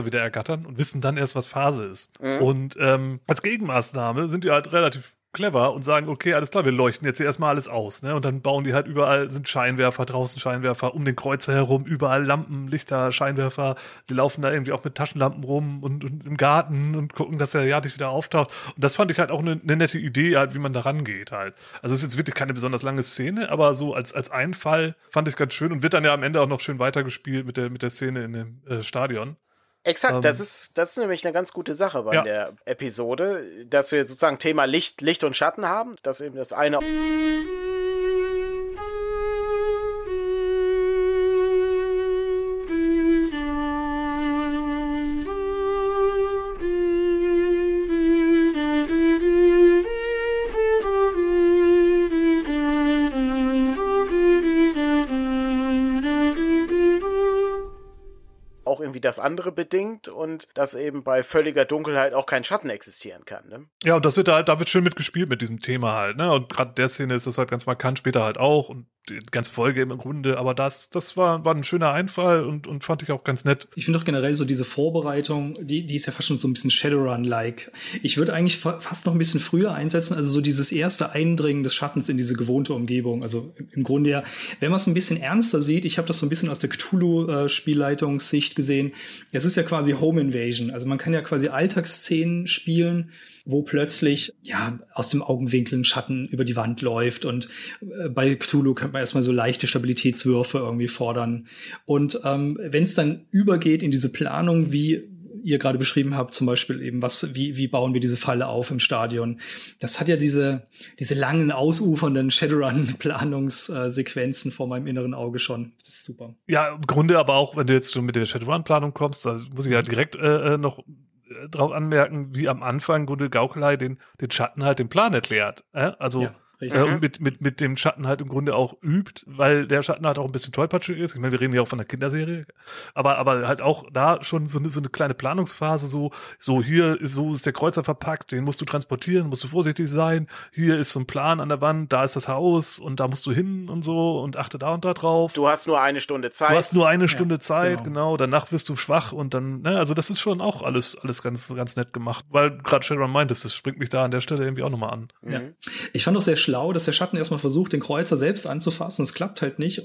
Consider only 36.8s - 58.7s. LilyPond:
\new Staff \with { instrumentName = "viola" } { \time 4/4 \tempo 4 = 92 dis'4 fis'2 gis'4~ | gis'4 fis'2.~ | fis'4 e'4 d'2~ | d'4 g'2 f'4~ |
f'4 e'4 d'8 e'8 f'4 | ais'4 a'8 g'8 f'4. e'8 | d'4 c'4 g'8 f'8 e'8 d'8 | c'4. d'8 e'8 f'8 g'4 | }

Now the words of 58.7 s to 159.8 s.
auch irgendwie das andere bedingt und dass eben bei völliger Dunkelheit auch kein Schatten existieren kann. Ne? Ja, und das wird da halt, da wird schön mitgespielt mit diesem Thema halt, ne? Und gerade der Szene ist das halt ganz markant, später halt auch und die ganze Folge im Grunde, aber das, das war, war ein schöner Einfall und, und fand ich auch ganz nett. Ich finde doch generell so diese Vorbereitung, die, die ist ja fast schon so ein bisschen Shadowrun-like. Ich würde eigentlich fast noch ein bisschen früher einsetzen, also so dieses erste Eindringen des Schattens in diese gewohnte Umgebung. Also im Grunde ja, wenn man es ein bisschen ernster sieht, ich habe das so ein bisschen aus der Cthulhu-Spielleitungssicht gesehen, es ist ja quasi Home Invasion. Also man kann ja quasi Alltagsszenen spielen, wo plötzlich ja aus dem Augenwinkel ein Schatten über die Wand läuft und äh, bei Cthulhu kann man erstmal so leichte Stabilitätswürfe irgendwie fordern. Und ähm, wenn es dann übergeht in diese Planung, wie ihr gerade beschrieben habt, zum Beispiel eben, was, wie, wie bauen wir diese Falle auf im Stadion? Das hat ja diese, diese langen, ausufernden Shadowrun-Planungssequenzen vor meinem inneren Auge schon. Das ist super. Ja, im Grunde aber auch, wenn du jetzt schon mit der Shadowrun-Planung kommst, da muss ich ja direkt äh, äh noch äh, drauf anmerken, wie am Anfang Gunde Gaukelei den, den Schatten halt den Plan erklärt. Äh? Also ja. Richtig. Äh, mit, mit, mit dem Schatten halt im Grunde auch übt, weil der Schatten halt auch ein bisschen tollpatschig ist. Ich meine, wir reden ja auch von der Kinderserie. Aber, aber halt auch da schon so eine, so eine kleine Planungsphase, so, so hier ist, so ist der Kreuzer verpackt, den musst du transportieren, musst du vorsichtig sein. Hier ist so ein Plan an der Wand, da ist das Haus und da musst du hin und so und achte da und da drauf. Du hast nur eine Stunde Zeit. Du hast nur eine Stunde ja, Zeit, genau. genau. Danach wirst du schwach und dann, ne, also das ist schon auch alles, alles ganz, ganz nett gemacht. Weil gerade Sharon meintest, das springt mich da an der Stelle irgendwie auch nochmal an. Ja. Ich fand auch sehr schlau, dass der Schatten erstmal versucht, den Kreuzer selbst anzufassen. Es klappt halt nicht.